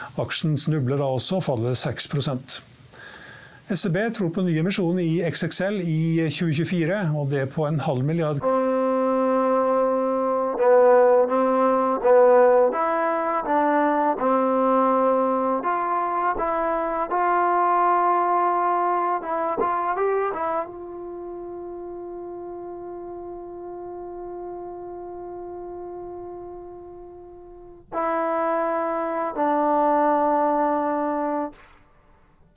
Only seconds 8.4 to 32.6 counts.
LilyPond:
\new Staff \with { instrumentName = "trombone" } { \time 4/4 \tempo 4 = 83 c'2. b4 | c'4 b4 e'4 d'4 | c'2 f'4 e'4 | f'2. e'8 f'8 |
g'8 e'8 f'2.~ | f'1~ | f'2. e'4~ | e'4 d'2. | }